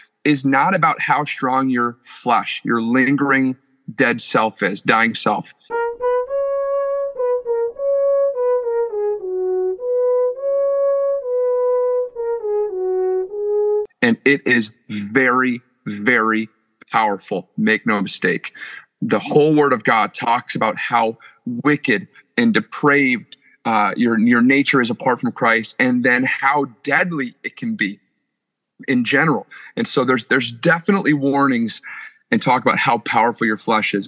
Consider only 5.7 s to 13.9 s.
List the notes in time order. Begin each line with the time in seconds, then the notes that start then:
5.70 A#4
6.00 B4
6.27 C#5
7.15 B4
7.45 A#4
7.75 C#5
8.33 B4
8.62 A#4
8.89 G#4
9.20 F#4
9.78 B4
10.35 C#5
11.21 B4
12.15 A#4
12.40 G#4
12.68 F#4
13.29 G#4